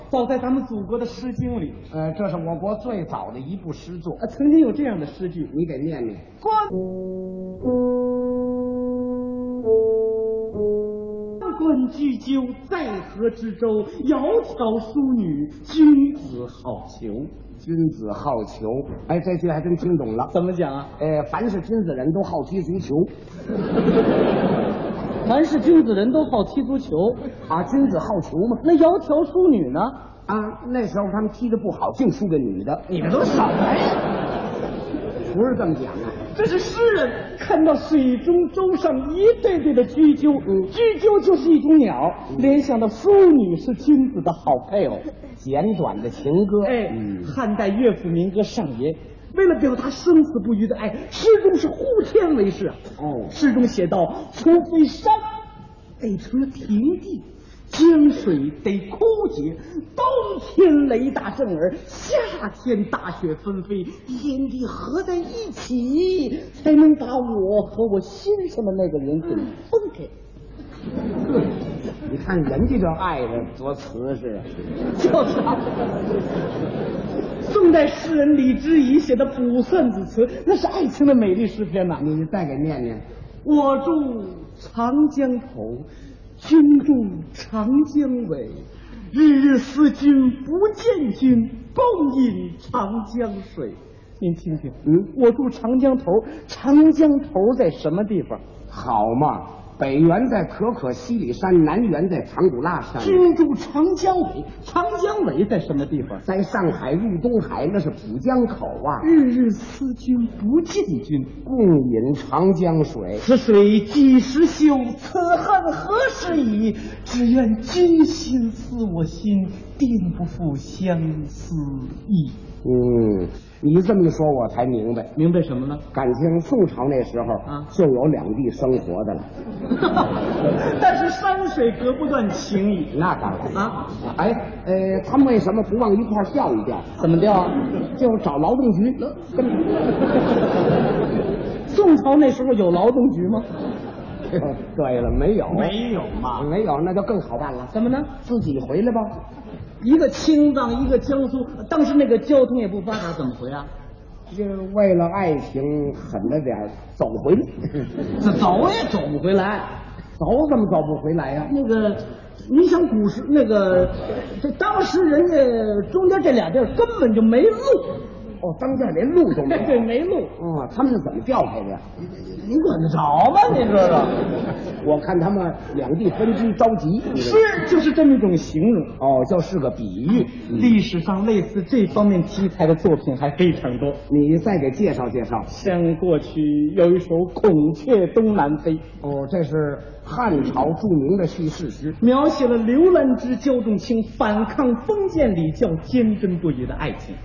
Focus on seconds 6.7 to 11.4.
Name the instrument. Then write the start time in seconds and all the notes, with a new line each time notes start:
tuba
6.70 F#3
7.64 B3
9.63 A3
10.53 G#3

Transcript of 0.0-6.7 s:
早在咱们祖国的《诗经》里，呃，这是我国最早的一部诗作。啊，曾经有这样的诗句，你给念念：关